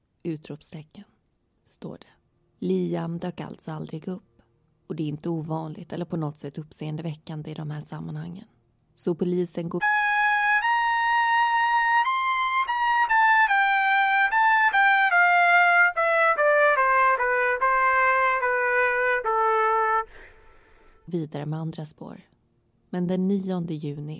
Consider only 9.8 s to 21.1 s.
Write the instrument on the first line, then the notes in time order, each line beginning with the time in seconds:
trumpet
9.80 G#5
10.61 A#5
12.04 C6
12.67 A#5
13.08 A5
13.48 G5
14.31 A5
14.72 G5
15.11 F5
15.95 E5
16.37 D5
16.76 C5
17.18 B4
17.60 C5
18.41 B4
19.24 A4